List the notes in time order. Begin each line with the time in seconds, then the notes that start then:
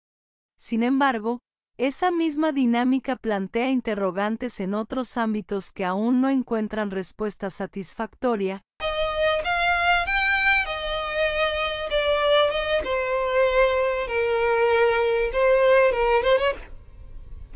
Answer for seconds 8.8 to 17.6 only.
8.80 D#5
9.44 F5
10.06 G5
10.65 D#5
11.90 D5
12.50 D#5
12.84 C5
14.07 A#4
15.32 C5
15.92 A#4
16.23 C5
16.38 C#5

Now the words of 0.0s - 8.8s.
Sin embargo, esa misma dinámica plantea interrogantes en otros ámbitos que aún no encuentran respuesta satisfactoria,